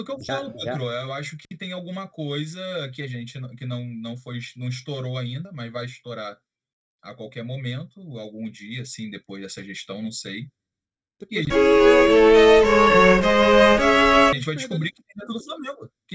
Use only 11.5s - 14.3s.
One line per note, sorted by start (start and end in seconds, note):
11.50 11.78 C#4
11.50 12.61 E4
11.50 12.09 G#4
11.50 12.33 C#5
11.78 12.07 B3
12.07 12.62 A3
12.07 12.65 A4
12.33 12.62 D#5
12.61 12.90 G#3
12.61 13.18 A4
12.61 13.21 C#5
12.93 13.22 F#3
13.21 13.78 G#3
13.21 14.33 G#4
13.21 13.77 C5
13.21 13.79 D#5
13.77 14.33 C#4
13.77 14.33 C#5
13.77 14.33 E5